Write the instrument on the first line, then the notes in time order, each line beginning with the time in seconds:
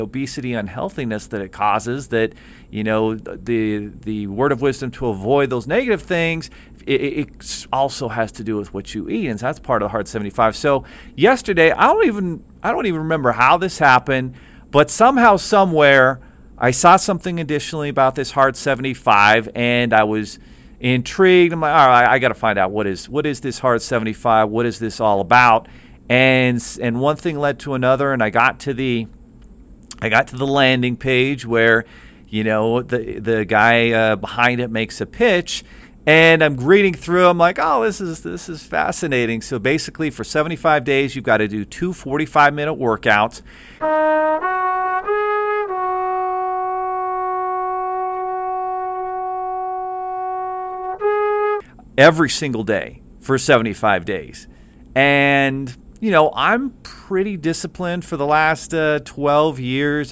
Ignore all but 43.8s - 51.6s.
trombone
43.81 D#4
44.41 F#4
45.05 G#4
45.68 F#4
51.00 G#4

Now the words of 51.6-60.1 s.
every single day for 75 days. And you know, I'm pretty disciplined for the last uh, 12 years.